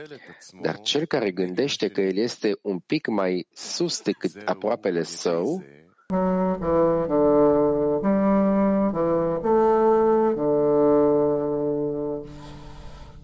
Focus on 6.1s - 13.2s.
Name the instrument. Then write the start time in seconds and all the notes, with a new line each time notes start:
bassoon
6.10 F#3
6.60 E3
7.07 D3
8.01 G3
8.92 E3
9.42 A3
10.34 D3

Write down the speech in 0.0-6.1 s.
Dar cel care gândește că el este un pic mai sus decât aproapele său,